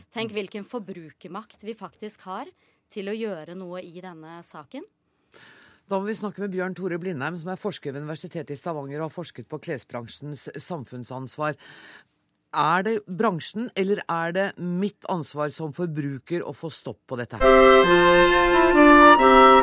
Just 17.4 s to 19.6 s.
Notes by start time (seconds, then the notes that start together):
17.40 C4 G4 C5 E5
17.82 F3 F4 A5
18.27 F4
18.52 E4
18.73 D4 D5
18.98 A#5
19.17 C4 G4 E5